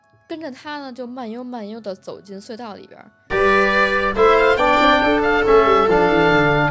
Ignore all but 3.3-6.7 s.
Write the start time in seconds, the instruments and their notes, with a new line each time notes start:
3.30 tuba G3, trombone G4, viola B4, oboe D5
4.15 tuba A3, trombone E4, viola C5, oboe E5
4.37 oboe F5
4.56 tuba B3, trombone D4, viola D5, oboe G5
4.81 tuba C4
5.02 tuba D4, viola A4
5.22 oboe F5
5.45 tuba A3, trombone C#4, oboe E5
5.65 tuba G3
5.88 tuba F3, trombone D4, oboe F5
6.09 tuba E3
6.30 tuba D3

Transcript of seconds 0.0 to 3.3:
跟着他呢就慢悠慢悠地走进隧道里边。